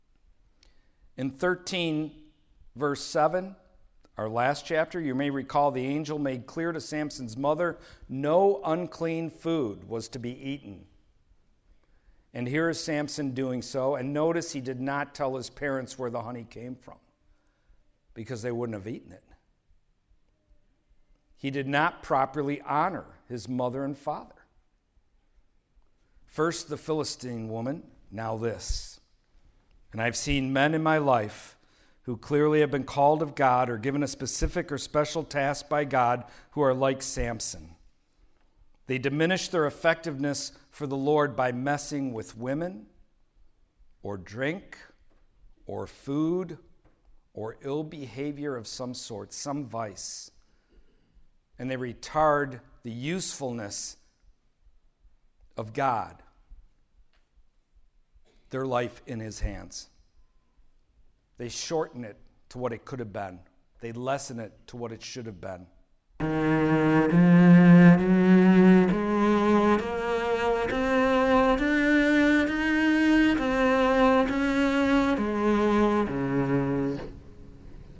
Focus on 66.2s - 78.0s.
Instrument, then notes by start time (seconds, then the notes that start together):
cello
66.20 D#3
67.11 F3
67.98 F#3
68.91 G#3
69.79 A#3
70.70 C4
71.58 D4
72.48 D#4
73.38 C4
74.29 C#4
75.17 G#3
76.07 C#3